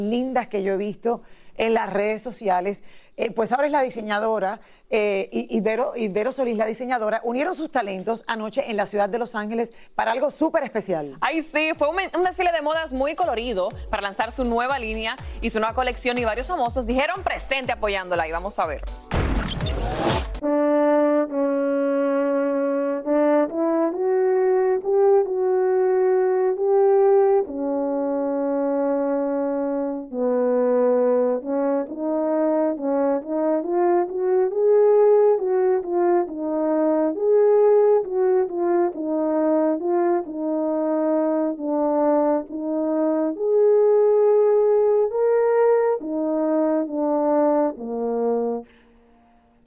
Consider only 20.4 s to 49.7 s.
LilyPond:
\new Staff \with { instrumentName = "horn" } { \time 4/4 \tempo 4 = 68 d'4 cis'2 d'8 e'8 | fis'4 g'8 fis'4. g'4 | cis'2. b4~ | b8 cis'8 dis'4 cis'8 dis'8 f'8 fis'8 |
gis'4 fis'8 f'8 dis'4 gis'4 | fis'8 f'8 dis'4 f'8 dis'4. | d'4 dis'4 gis'2 | ais'4 dis'4 d'4 ais4 | }